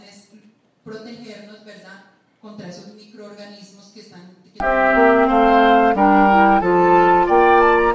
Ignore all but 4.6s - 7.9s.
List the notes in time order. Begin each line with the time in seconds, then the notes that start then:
4.60 C4 G4 E5
4.94 A#3
5.27 A3 C5 F5
5.94 G3 D4 A#4 G5
6.29 E4
6.60 F3 F4 A4 A5
7.26 A#3 D5 G5
7.60 A5
7.77 A#5